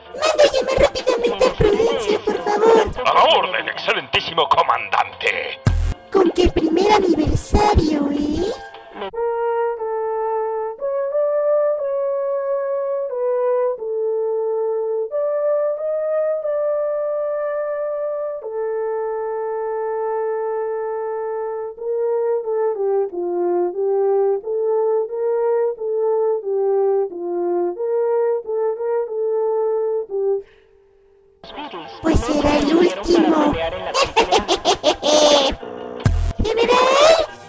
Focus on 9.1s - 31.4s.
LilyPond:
\new Staff \with { instrumentName = "horn" } { \time 4/4 \tempo 4 = 90 ais'4 a'4. cis''8 d''4 | cis''2 b'4 a'4~ | a'4 d''4 dis''4 d''4~ | d''2 a'2~ |
a'2. ais'4 | a'8 g'8 f'4 g'4 a'4 | ais'4 a'4 g'4 f'4 | ais'4 a'8 ais'8 a'4. g'8 | }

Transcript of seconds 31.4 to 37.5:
Pues será el último. General,